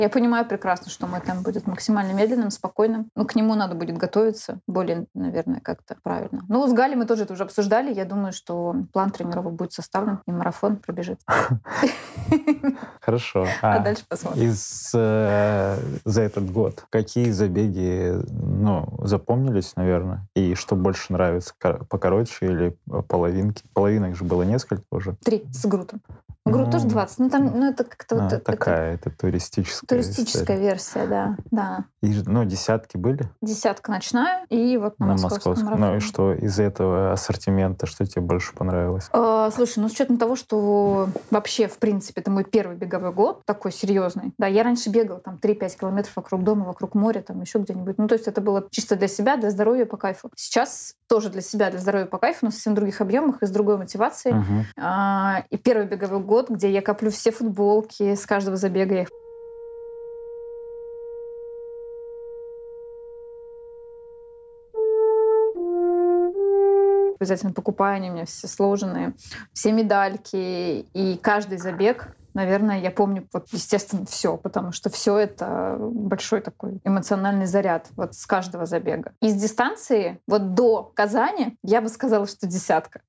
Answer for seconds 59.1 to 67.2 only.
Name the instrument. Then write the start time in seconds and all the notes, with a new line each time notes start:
horn
59.10 A#4
64.74 A4
65.55 F4
66.33 G4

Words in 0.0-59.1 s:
Я понимаю прекрасно, что мой темп будет максимально медленным, спокойным. Ну, к нему надо будет готовиться более, наверное, как-то правильно. Ну, с Галей мы тоже это уже обсуждали. Я думаю, что план тренировок будет составлен, и марафон пробежит. Хорошо. А, а дальше посмотрим. Из, э, за этот год какие забеги ну, запомнились, наверное? И что больше нравится, покороче или половинки? Половинок же было несколько уже. Три с Грутом. Грут ну, тоже 20. Ну, там, ну, это как-то а, вот... Такая, это, это туристическая Туристическая история. версия, да. да. И, ну, десятки были? Десятка ночная и вот на, на московском, московском. Ну и что из этого ассортимента, что тебе больше понравилось? А, слушай, ну с учетом того, что вообще, в принципе, это мой первый беговой год, такой серьезный. Да, я раньше бегала там 3-5 километров вокруг дома, вокруг моря, там еще где-нибудь. Ну, то есть это было чисто для себя, для здоровья, по кайфу. Сейчас тоже для себя, для здоровья по кайфу, но в совсем других объемах и с другой мотивацией. Мгм. А, И первый беговой год, где я коплю все футболки с каждого забега, я их